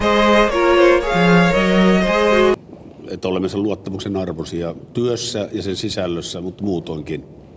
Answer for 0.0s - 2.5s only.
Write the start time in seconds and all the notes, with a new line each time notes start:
0.00 G#3 G#4 C5 D#5
0.47 A#3 F4 A#4 C#5
0.76 C5
1.00 G#4 C#5 F5
1.13 F3
1.49 A#4 D#5
1.55 F#3
2.01 C5
2.07 G#3 G#4
2.31 F#4